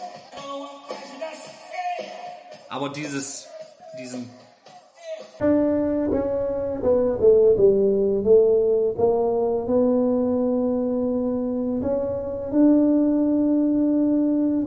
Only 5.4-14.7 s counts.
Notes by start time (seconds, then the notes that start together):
5.40 D4
6.11 C#4
6.83 B3
7.20 A3
7.57 G3
8.23 A3
8.98 A#3
9.67 B3
11.82 C#4
12.51 D4